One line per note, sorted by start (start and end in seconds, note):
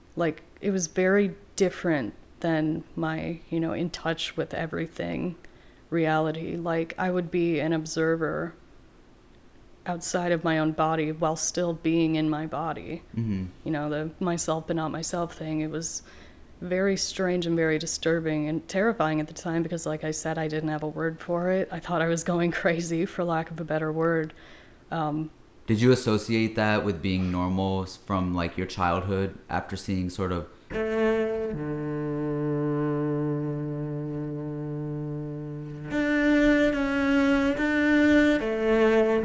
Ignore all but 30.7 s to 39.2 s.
30.73 31.53 A3
31.53 35.91 D3
35.91 36.73 D4
36.73 37.56 C#4
37.57 38.40 D4
38.40 39.23 A3